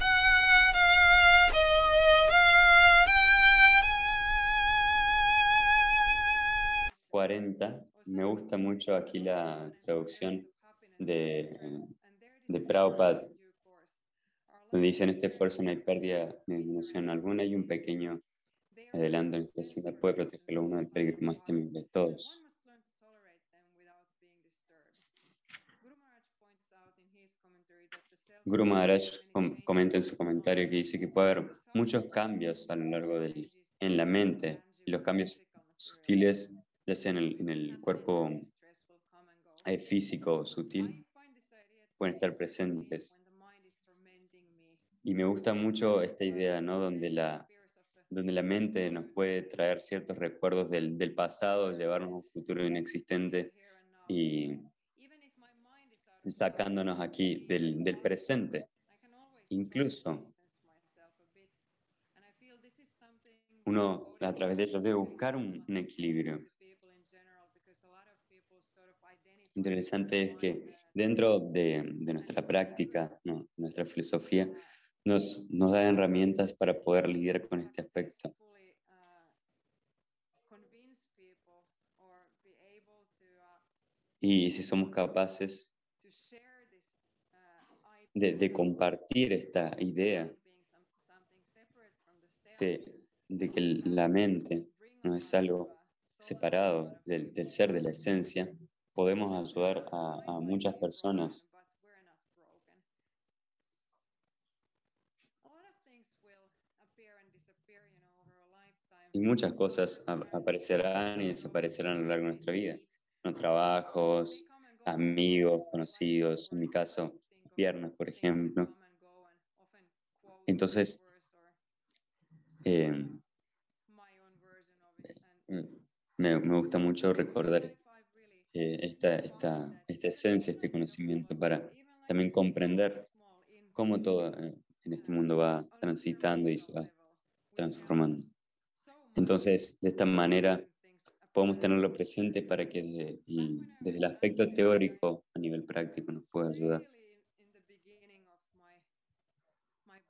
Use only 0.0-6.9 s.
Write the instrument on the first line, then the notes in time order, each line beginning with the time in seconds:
violin
0.00 F#5
0.73 F5
1.53 D#5
2.30 F5
3.06 G5
3.82 G#5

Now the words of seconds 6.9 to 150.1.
40, me gusta mucho aquí la traducción de, de Prabhupada, donde dice en este esfuerzo no hay pérdida ni disminución alguna y un pequeño adelanto en esta ciudad puede protegerlo uno del peligro más temible de todos. Guru Maharaj comenta en su comentario que dice que puede haber muchos cambios a lo largo del en la mente y los cambios sutiles, ya sea en el, en el cuerpo eh, físico sutil, pueden estar presentes. Y me gusta mucho esta idea, ¿no? Donde la, donde la mente nos puede traer ciertos recuerdos del, del pasado, llevarnos a un futuro inexistente y sacándonos aquí del, del presente. Incluso uno a través de ellos debe buscar un, un equilibrio. Interesante es que dentro de, nuestra práctica, ¿no? nuestra filosofía, nos, nos da herramientas para poder lidiar con este aspecto. Y si somos capaces de, de compartir esta idea de, de que la mente no es algo separado del, del ser, de la esencia, podemos ayudar a, a muchas personas Y muchas cosas aparecerán y desaparecerán a lo largo de nuestra vida. Los trabajos, amigos, conocidos, en mi caso, piernas, por ejemplo. Entonces, em, me, gusta mucho recordar eh, esta, esta, esta esencia, este conocimiento para también comprender cómo todo eh, en este mundo va transitando y se va transformando. Entonces, de esta manera podemos tenerlo presente para que desde el, aspecto teórico a nivel práctico nos pueda ayudar.